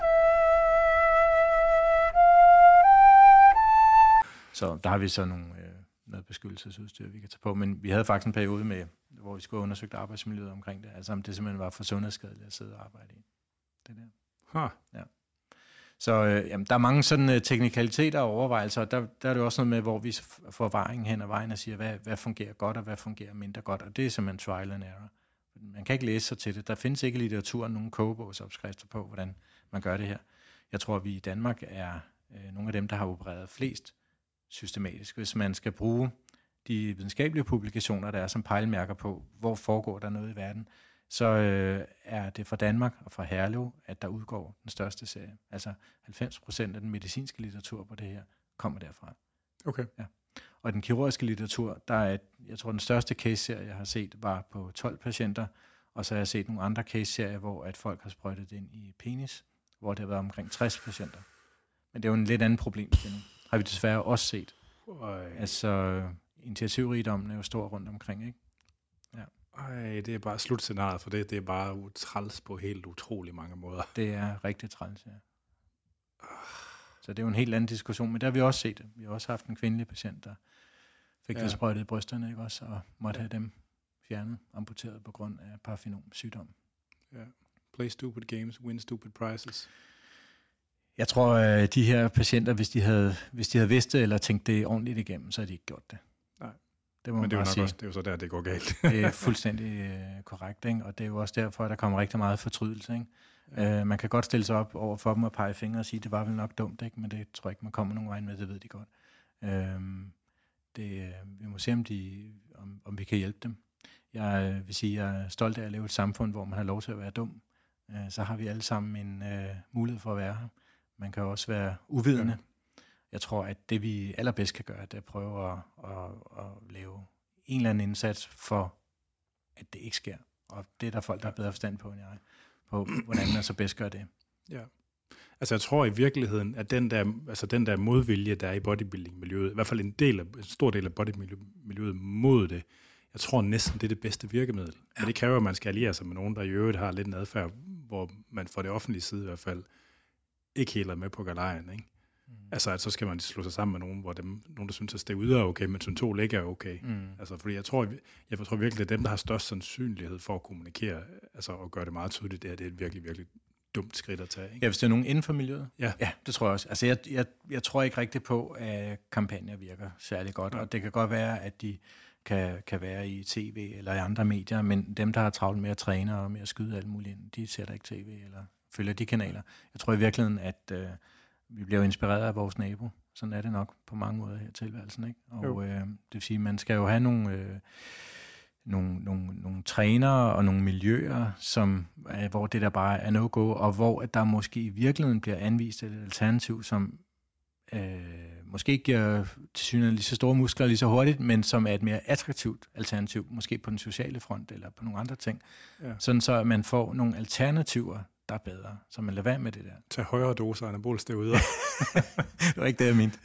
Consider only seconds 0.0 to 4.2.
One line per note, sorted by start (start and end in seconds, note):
0.00 2.12 E5
2.12 2.82 F5
2.82 3.53 G5
3.53 4.22 A5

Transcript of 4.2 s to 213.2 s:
Så der har vi så nogle, øh, noget beskyttelsesudstyr, vi kan tage på, men vi havde faktisk en periode med, hvor vi skulle have undersøgt arbejdsmiljøet omkring det, altså om det simpelthen var for sundhedsskadeligt at sidde og arbejde i. Det der. Huh. Så øh, jamen, der er mange sådan øh, teknikaliteter og overvejelser, og der, der er det også noget med, hvor vi får vejen hen ad vejen og siger, hvad, hvad fungerer godt, og hvad fungerer mindre godt, og det er simpelthen trial and error. Man kan ikke læse sig til det. Der findes ikke i litteraturen nogen kogebogsopskrifter på, hvordan man gør det her. Jeg tror, vi i Danmark er øh, nogle af dem, der har opereret flest systematisk. Hvis man skal bruge de videnskabelige publikationer, der er som pejlemærker på, hvor foregår der noget i verden, så øh, er det fra Danmark og fra Herlev, at der udgår den største serie. Altså 90 procent af den medicinske litteratur på det her kommer derfra. Okay. Og den kirurgiske litteratur, der er, jeg tror, den største case-serie, jeg har set, var på 12 patienter, og så har jeg set nogle andre case-serier, hvor at folk har sprøjtet ind i penis, hvor det har været omkring 60 patienter. Men det er jo en lidt anden problemstilling. Har vi desværre også set. Øj, Altså, initiativrigdommen er jo stor rundt omkring, ikke? Ej, det er bare slutscenariet for det. Det er bare træls på helt utrolig mange måder. Det er rigtig træls, ja. Så det er jo en helt anden diskussion, men der har vi også set det. Vi har også haft en kvindelig patient, der fik Ja. ja. sprøjtet i brysterne, ikke også, og måtte ja. have dem fjernet, amputeret på grund af parafinom sygdom. Ja. Play stupid games, win stupid prizes. Jeg tror, at de her patienter, hvis de havde, hvis de havde vidst det, eller tænkt det ordentligt igennem, så havde de ikke gjort det. Nej. Det må Men det er jo nok sige. også, det er jo så der, det går galt. Det er fuldstændig øh, korrekt, ikke? og det er jo også derfor, at der kommer rigtig meget fortrydelse. Ikke? Ja. Øh, man kan godt stille sig op over for dem og pege fingre og sige, det var vel nok dumt, ikke? men det tror jeg ikke, man kommer nogen vej med, det ved de godt. Øh, det, øh, vi må se, om, de, om, om vi kan hjælpe dem. Jeg øh, vil sige, jeg er stolt af at leve et samfund, hvor man har lov til at være dum. Øh, så har vi alle sammen en øh, mulighed for at være her. Man kan også være uvidende. Ja. Jeg tror, at det vi allerbedst kan gøre, det er at prøve at, at, at lave en eller anden indsats for, at det ikke sker. Og det er der folk, der har bedre forstand på end jeg, på hvordan man så bedst gør det. Ja. Altså jeg tror i virkeligheden, at den der, altså den der modvilje, der er i bodybuilding-miljøet, i hvert fald en, del af, en stor del af bodybuilding-miljøet mod det, jeg tror næsten, det er det bedste virkemiddel. Ja. Men det kræver, at man skal alliere sig med nogen, der i øvrigt har lidt en adfærd, hvor man fra det offentlige side i hvert fald ikke helt er med på galejen, ikke? Mm. Altså, at så skal man slå sig sammen med nogen, hvor dem, nogen der synes, at det er okay, men syntol ikke er okay. Mm. Altså, fordi jeg tror, jeg tror virkelig, at dem, der har størst sandsynlighed for at kommunikere, altså at gøre det meget tydeligt, det er, det er et virkelig, virkelig dumt skridt at tage. Ikke? Ja, hvis det er nogen inden for miljøet? Ja. ja, det tror jeg også. Altså, jeg, jeg, jeg tror ikke rigtigt på, at kampagner virker særlig godt, ja. og det kan godt være, at de kan, kan være i tv eller i andre medier, men dem, der har travlt med at træne og med at skyde alt muligt ind, de ser ikke tv eller følger de kanaler. Jeg tror i virkeligheden, at øh, vi bliver inspireret af vores nabo. Sådan er det nok på mange måder her tilværelsen. Ikke? Og øh, det vil sige, man skal jo have nogle... Øh, nogle, nogle, nogle trænere og nogle miljøer, som, hvor det der bare er no-go, og hvor der måske i virkeligheden bliver anvist et alternativ, som øh, måske ikke giver til lige så store muskler lige så hurtigt, men som er et mere attraktivt alternativ, måske på den sociale front eller på nogle andre ting. Ja. Sådan så, at man får nogle alternativer, der er bedre, så man lader være med det der. Tag højere doser anabol steroider. det var ikke det, jeg mente.